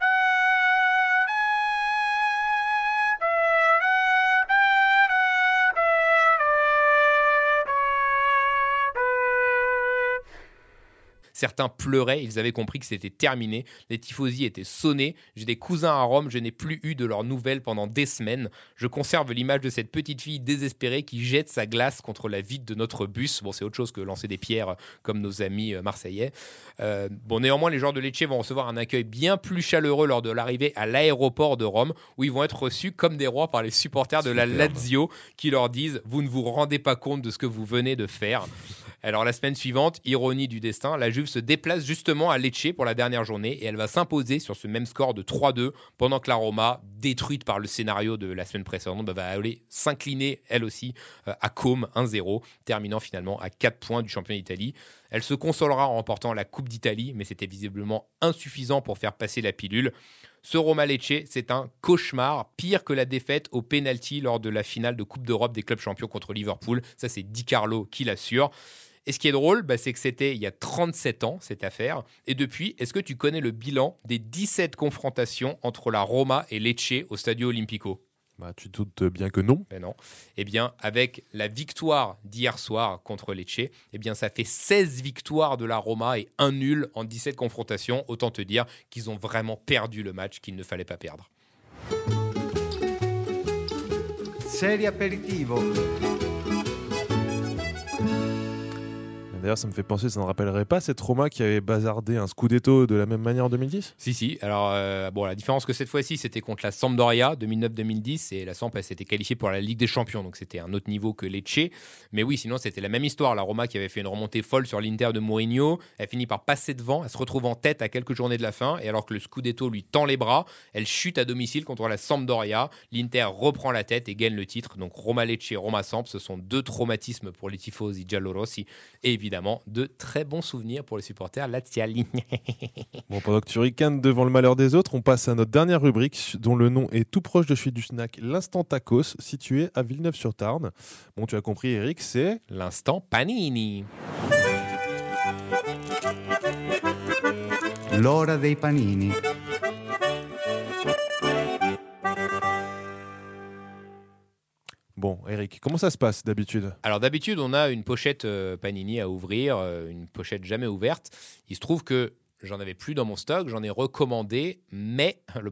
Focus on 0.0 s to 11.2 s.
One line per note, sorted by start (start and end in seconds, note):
0.00 1.26 F#5
1.26 3.18 G#5
3.20 3.80 E5
3.80 4.44 F#5
4.48 5.08 G5
5.08 5.72 F#5
5.75 6.38 E5
6.38 7.66 D5
7.66 8.94 C#5
8.95 10.23 B4